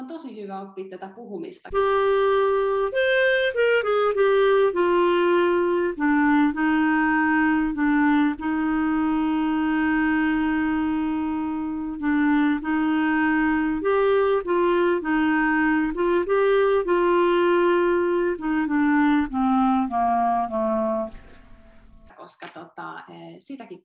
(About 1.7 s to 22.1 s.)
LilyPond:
\new Staff \with { instrumentName = "clarinet" } { \time 4/4 \tempo 4 = 99 g'2 c''4 ais'8 gis'8 | g'4 f'2 d'4 | dis'2 d'4 dis'4~ | dis'1~ |
dis'4 d'4 dis'2 | g'4 f'4 dis'4. f'8 | g'4 f'2~ f'8 dis'8 | d'4 c'4 ais4 a4 | }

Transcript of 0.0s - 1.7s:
on tosi hyvä oppia tätä puhumista,